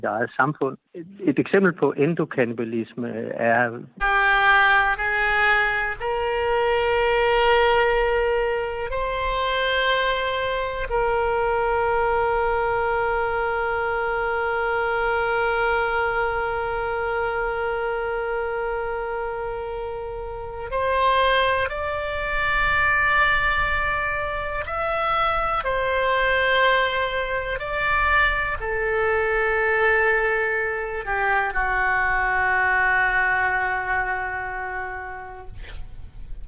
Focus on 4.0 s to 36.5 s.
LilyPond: \new Staff \with { instrumentName = "oboe" } { \time 4/4 \tempo 4 = 61 g'4 gis'4 ais'2~ | ais'4 c''2 ais'4~ | ais'1~ | ais'1~ |
ais'4 c''4 d''2~ | d''4 e''4 c''2 | d''4 a'2~ a'8 g'8 | fis'1 | }